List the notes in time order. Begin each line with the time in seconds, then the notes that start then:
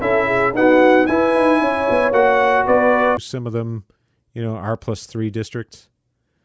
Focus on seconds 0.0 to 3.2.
0.00 C#4 E4 A4 E5
0.26 G#4
0.53 B3 D#4 F#4 F#5
1.06 E4 B4 G#5
1.34 D#4
1.60 C#4 C#5
1.90 B3
2.11 A#3 F#4 F#5
2.65 B3 B4 D5